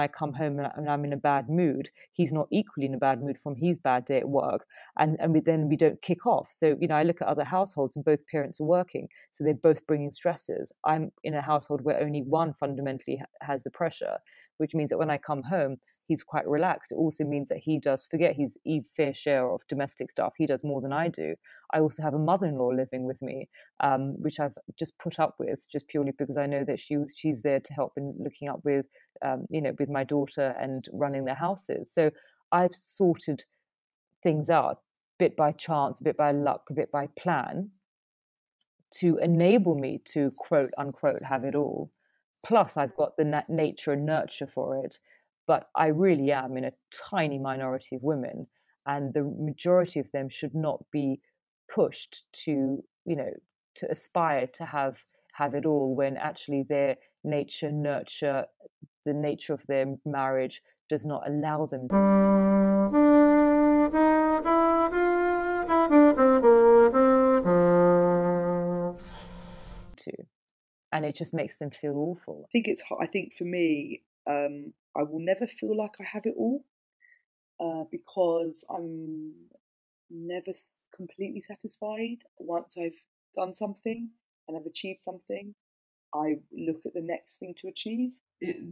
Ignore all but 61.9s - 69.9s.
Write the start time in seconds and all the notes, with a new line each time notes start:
61.90 G3
62.90 D4
63.92 D#4
64.44 E4
64.91 F4
65.67 E4
65.89 D4
66.16 C4
66.41 A#3
66.91 C4
67.44 F3